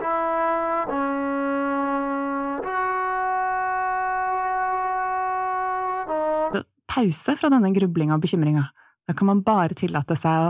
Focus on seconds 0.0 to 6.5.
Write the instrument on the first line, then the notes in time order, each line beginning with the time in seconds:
trombone
0.00 E4
0.89 C#4
2.63 F#4
6.08 D#4